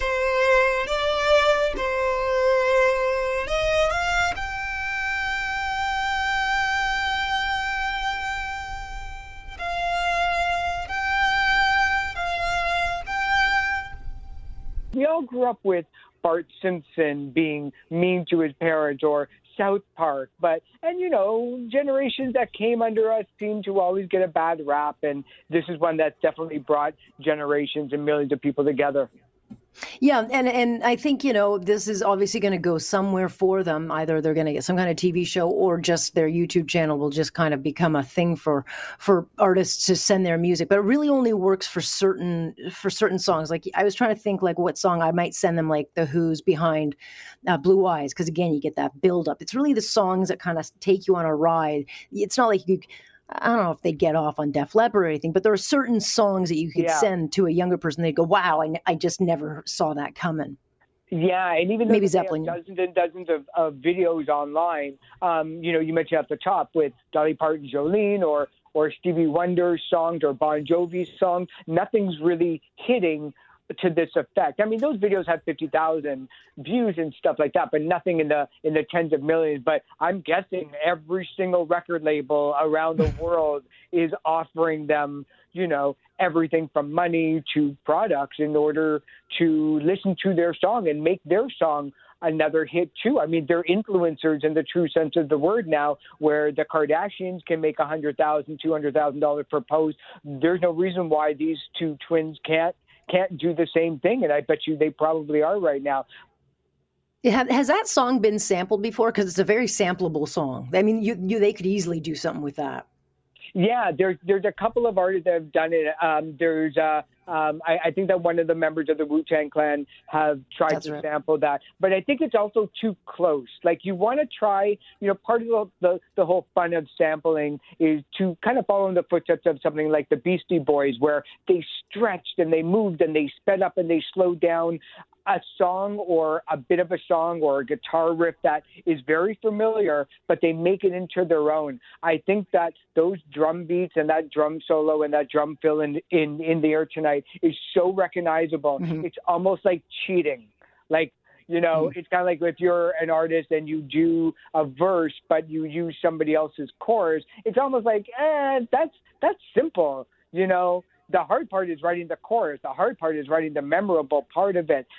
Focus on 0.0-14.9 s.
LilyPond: \new Staff \with { instrumentName = "violin" } { \time 4/4 \tempo 4 = 138 c''2 d''2 | c''1 | dis''4 f''4 g''2~ | g''1~ |
g''1~ | g''2 f''2~ | f''4 g''2. | f''2 g''2 | }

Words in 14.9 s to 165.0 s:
we all grew up with Bart Simpson being mean to his parents or South Park, but and you know generations that came under us seem to always get a bad rap, and this is one that's definitely brought generations and millions of people together. Yeah, and and I think you know this is obviously going to go somewhere for them. Either they're going to get some kind of TV show, or just their YouTube channel will just kind of become a thing for for artists to send their music. But it really only works for certain for certain songs. Like I was trying to think like what song I might send them, like the Who's behind uh, Blue Eyes, because again you get that build up. It's really the songs that kind of take you on a ride. It's not like you I don't know if they'd get off on Def Leppard or anything, but there are certain songs that you could yeah. send to a younger person. They'd go, "Wow, I, I just never saw that coming." Yeah, and even maybe Zeppelin dozens and dozens of, of videos online. Um, you know, you mentioned at the top with Dolly Parton, Jolene, or or Stevie Wonder's songs or Bon Jovi's songs. Nothing's really hitting to this effect. I mean, those videos have fifty thousand views and stuff like that, but nothing in the in the tens of millions. But I'm guessing every single record label around the world is offering them, you know, everything from money to products in order to listen to their song and make their song another hit too. I mean, they're influencers in the true sense of the word now, where the Kardashians can make a hundred thousand, two hundred thousand dollars per post. There's no reason why these two twins can't can't do the same thing. And I bet you they probably are right now. Has that song been sampled before? Because it's a very sampleable song. I mean, you, you they could easily do something with that. Yeah, there's there's a couple of artists that have done it. Um, there's uh, um, I, I, think that one of the members of the Wu Tang Clan have tried That's to right. sample that, but I think it's also too close. Like you want to try, you know, part of the, the, the whole fun of sampling is to kind of follow in the footsteps of something like the Beastie Boys, where they stretched and they moved and they sped up and they slowed down a song or a bit of a song or a guitar riff that is very familiar, but they make it into their own. I think that those drum beats and that drum solo and that drum fill in in, in the air tonight is so recognizable. Mm-hmm. It's almost like cheating. Like you know, mm-hmm. it's kind of like if you're an artist and you do a verse, but you use somebody else's chorus. It's almost like, eh, that's that's simple you know, the hard part is writing the chorus. The hard part is writing the memorable part of it.